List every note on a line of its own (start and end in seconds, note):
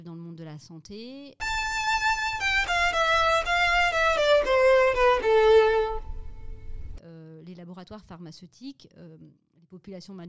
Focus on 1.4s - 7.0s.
1.40 2.40 A5
2.40 2.65 G5
2.67 2.92 F5
2.92 3.43 E5
3.45 3.92 F5
3.92 4.17 E5
4.17 4.42 D5
4.45 4.94 C5
4.94 5.20 B4
5.22 5.98 A4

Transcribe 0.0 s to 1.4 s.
dans le monde de la santé.